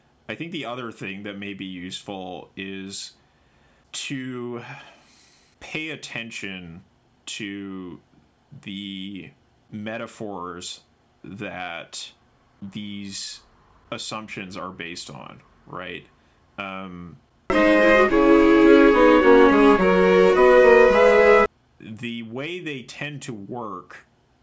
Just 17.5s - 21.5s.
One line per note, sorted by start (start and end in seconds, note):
17.50 18.09 G#3
17.50 17.80 D#4
17.50 18.07 C5
17.50 18.10 D#5
17.82 17.95 E4
17.95 18.09 F#4
18.09 18.63 C#3
18.09 18.94 E4
18.09 19.21 G#4
18.09 20.35 C#5
18.63 18.91 C#4
18.93 19.21 B3
18.93 19.23 D#4
19.21 19.50 A#3
19.21 19.78 C#4
19.21 19.49 F#4
19.50 19.77 G#3
19.50 19.79 G#4
19.77 20.34 F#3
19.77 20.91 F#4
19.77 20.35 A#4
20.34 20.62 B3
20.34 21.46 B4
20.34 20.92 D#5
20.62 20.88 A#3
20.88 21.45 G#3
20.88 21.46 G#4
20.88 21.46 E5